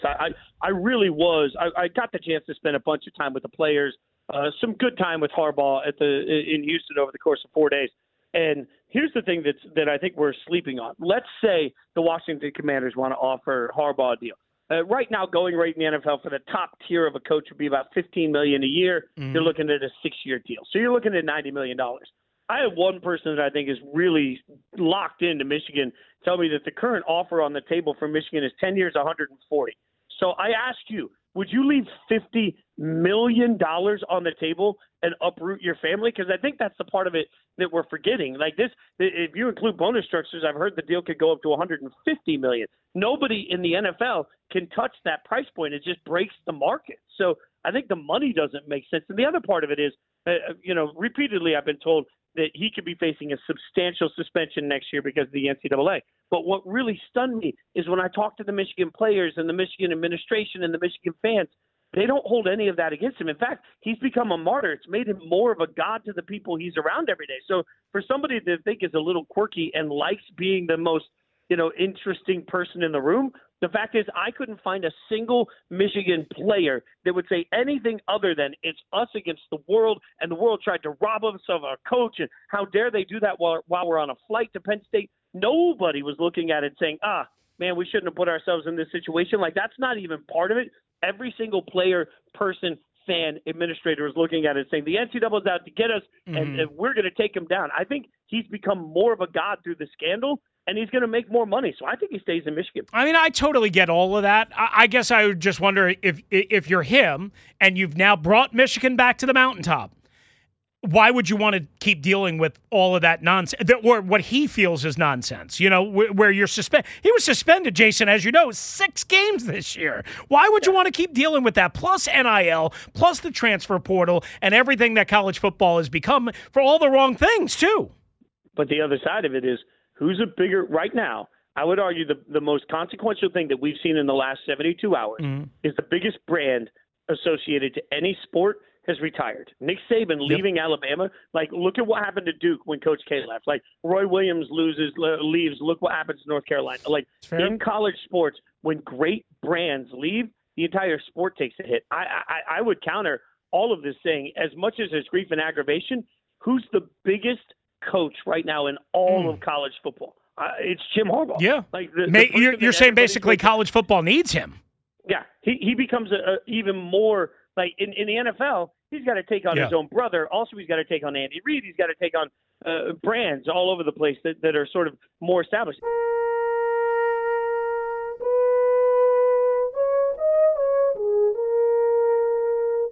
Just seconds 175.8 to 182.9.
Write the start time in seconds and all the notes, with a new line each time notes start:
175.82 A#4
178.20 B4
179.73 C#5
180.17 D#5
180.55 C#5
180.95 G#4
181.34 A#4